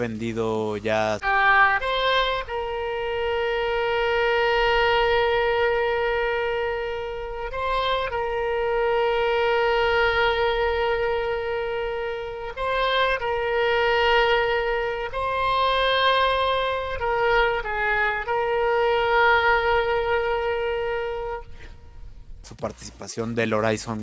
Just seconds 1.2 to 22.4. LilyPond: \new Staff \with { instrumentName = "oboe" } { \time 4/4 \tempo 4 = 95 g'4 c''4 ais'2~ | ais'1~ | ais'2 c''4 ais'4~ | ais'1~ |
ais'2 c''4 ais'4~ | ais'2 c''2~ | c''4 ais'4 gis'4 ais'4~ | ais'1 | }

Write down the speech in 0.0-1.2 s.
vendido ya